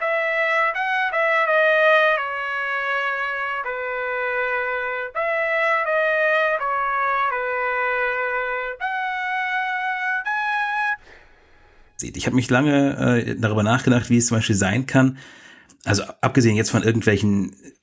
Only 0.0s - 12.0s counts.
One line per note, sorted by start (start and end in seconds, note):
0.00 0.73 E5
0.74 1.11 F#5
1.12 1.46 E5
1.46 2.17 D#5
2.17 3.63 C#5
3.64 5.11 B4
5.14 5.85 E5
5.85 6.58 D#5
6.59 7.30 C#5
7.30 8.77 B4
8.80 10.24 F#5
10.24 10.98 G#5